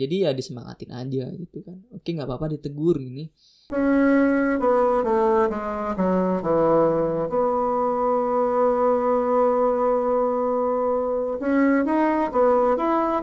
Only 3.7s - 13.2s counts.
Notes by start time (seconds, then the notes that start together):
3.70 C#4
4.59 B3
5.03 A3
5.49 G#3
5.96 F#3
6.41 E3
7.29 B3
11.39 C#4
11.85 D#4
12.32 B3
12.77 E4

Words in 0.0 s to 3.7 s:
Jadi ya disemangatin aja gitu kan. Oke nggak apa-apa ditegur ini